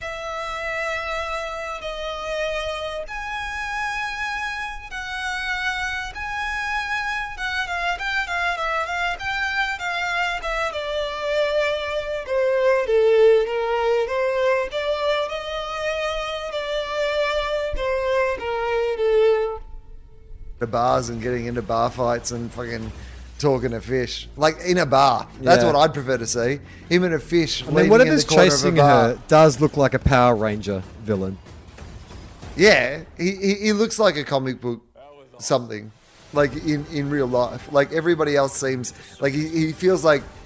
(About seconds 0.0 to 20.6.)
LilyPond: \new Staff \with { instrumentName = "violin" } { \time 4/4 \tempo 4 = 98 e''2. dis''4~ | dis''4 gis''2. | fis''2 gis''2 | fis''8 f''8 g''8 f''8 e''8 f''8 g''4 |
f''4 e''8 d''2~ d''8 | c''4 a'4 ais'4 c''4 | d''4 dis''2 d''4~ | d''4 c''4 ais'4 a'4 | }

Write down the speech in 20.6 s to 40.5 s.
of bars and getting into bar fights and fucking talking to fish, like in a bar. That's Yeah. what I'd prefer to see. Him and a fish. I mean, whatever's the corner of a chasing her does look like a Power Ranger villain. Yeah, he, he he looks like a comic book something, like in in real life. Like everybody else seems like he, he feels like